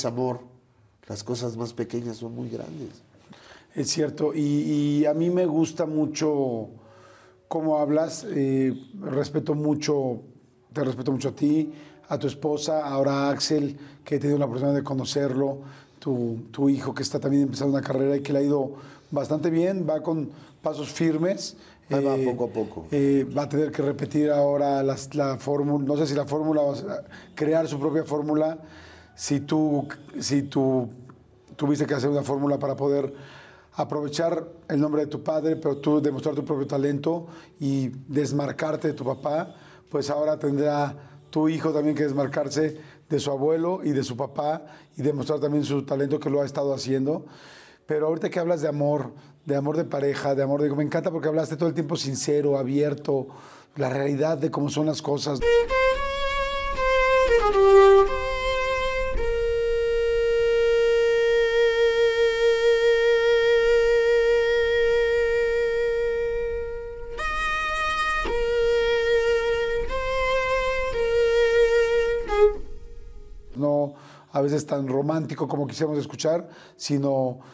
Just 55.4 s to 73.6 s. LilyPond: \new Staff \with { instrumentName = "viola" } { \time 4/4 \tempo 4 = 112 ais'8 c''8 cis''4. c''4 ais'16 gis'16 | g'4 c''2 ais'4~ | ais'1~ | ais'1~ |
ais'1~ | ais'2 dis''2 | ais'2. c''4~ | c''4 ais'2~ ais'8 gis'8 | }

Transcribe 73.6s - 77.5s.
no a veces tan romántico como quisiéramos escuchar, sino